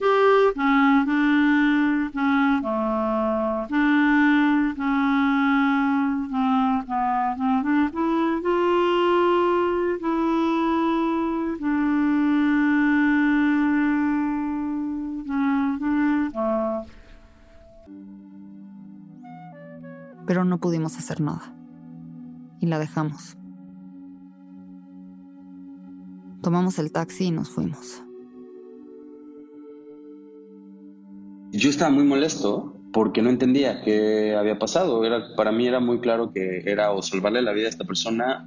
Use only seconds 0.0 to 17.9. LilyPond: \new Staff \with { instrumentName = "clarinet" } { \time 4/4 \tempo 4 = 114 g'4 cis'4 d'2 | cis'4 a2 d'4~ | d'4 cis'2. | c'4 b4 c'8 d'8 e'4 |
f'2. e'4~ | e'2 d'2~ | d'1~ | d'4 cis'4 d'4 a4 | }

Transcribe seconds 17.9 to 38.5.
Pero no pudimos hacer nada. Y la dejamos. Tomamos el taxi y nos fuimos. Yo estaba muy molesto porque no entendía qué había pasado. Era, para mí era muy claro que era o salvarle la vida a esta persona